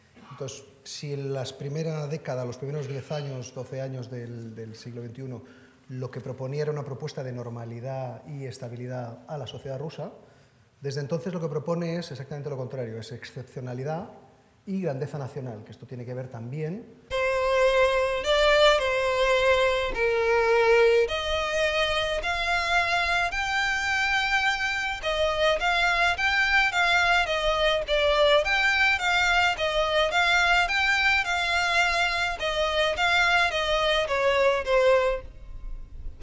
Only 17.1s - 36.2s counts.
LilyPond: \new Staff \with { instrumentName = "violin" } { \time 4/4 \tempo 4 = 106 c''2 d''4 c''4~ | c''4 ais'2 dis''4~ | dis''4 f''2 g''4~ | g''2 dis''4 f''4 |
g''4 f''4 dis''4 d''4 | g''4 f''4 dis''4 f''4 | g''4 f''2 dis''4 | f''4 dis''4 cis''4 c''4 | }